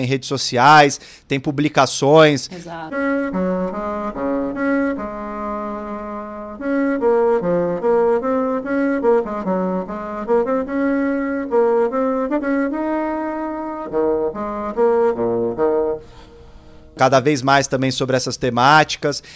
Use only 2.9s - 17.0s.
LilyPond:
\new Staff \with { instrumentName = "bassoon" } { \time 4/4 \tempo 4 = 147 cis'4 fis4 gis4 cis4 | cis'4 gis2.~ | gis4 cis'4 ais4 f4 | ais4 c'4 cis'4 ais8 gis8 |
fis4 gis4 ais8 c'8 cis'4~ | cis'4 ais4 c'4 d'16 cis'8. | dis'2. dis4 | gis4 ais4 ais,4 dis4 | }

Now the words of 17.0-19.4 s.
cada vez mais também sobre essas temáticas.